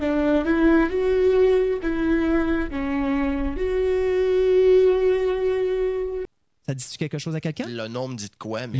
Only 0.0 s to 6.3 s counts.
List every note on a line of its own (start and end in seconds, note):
0.00 0.45 D4
0.45 0.89 E4
0.89 1.79 F#4
1.82 2.70 E4
2.70 3.56 C#4
3.56 6.25 F#4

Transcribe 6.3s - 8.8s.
Ça dit-tu quelque chose à quelqu'un? Le nom me dit de quoi, mais.